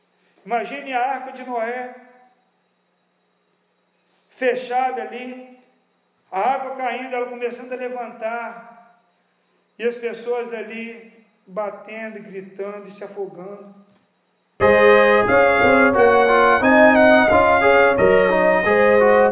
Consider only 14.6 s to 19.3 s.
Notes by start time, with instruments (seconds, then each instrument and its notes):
14.60 tuba G#3, trombone G#4, horn C5, trumpet D#5
15.27 tuba C#4, horn C#5, trumpet F5
15.63 tuba C4
15.93 tuba A#3, trombone F#4, trumpet F#5
16.28 trombone F4
16.60 tuba C4, trombone D#4, horn D#5, trumpet G#5
16.95 trumpet F#5
17.28 tuba C#4, trombone F4, trumpet F5
17.61 trombone G#4, horn C#5
17.97 tuba F#3, trombone A#4, trumpet D#5
18.29 trombone D#4
18.65 tuba G#3, trombone G#4, horn C5
18.99 trombone F#4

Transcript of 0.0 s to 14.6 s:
Imagine a arca de Noé, fechada ali, a água caindo, ela começando a levantar, e as pessoas ali batendo, gritando e se afogando.